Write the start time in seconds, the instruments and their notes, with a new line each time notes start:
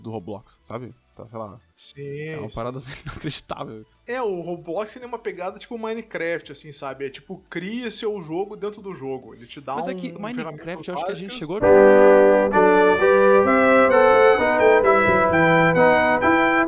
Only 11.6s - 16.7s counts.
11.60 tuba G3, trombone B3, horn D4, trumpet G4
12.51 tuba F#3, trombone D4, horn A4, trumpet D5
12.99 tuba G3, trombone G4, horn B4
13.44 tuba C4, horn C5, trumpet E5
13.88 tuba B3, trombone A4, trumpet F#5
14.12 tuba A3
14.36 tuba B3, trombone D#4, horn B4
14.59 tuba A3, trumpet G5
14.82 tuba G3, trombone E4, trumpet E5
15.06 tuba F#3
15.29 tuba E3, trumpet G5
15.74 tuba B3, trombone D#4, trumpet F#5
16.20 trombone E4, tuba E4, trumpet G5